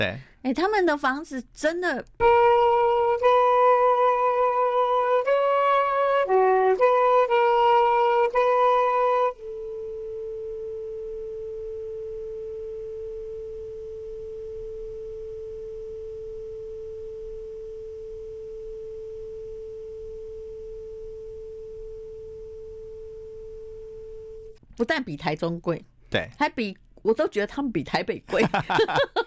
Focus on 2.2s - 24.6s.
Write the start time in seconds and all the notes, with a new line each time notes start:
2.20 A#4
3.20 B4
5.24 C#5
6.25 F#4
6.78 B4
7.27 A#4
8.33 B4
9.32 A4